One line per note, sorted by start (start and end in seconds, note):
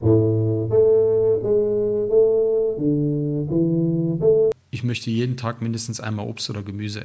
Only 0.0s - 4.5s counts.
0.02 0.70 A2
0.70 1.40 A3
1.42 2.09 G#3
2.09 2.77 A3
2.77 3.47 D3
3.50 4.20 E3
4.21 4.52 A3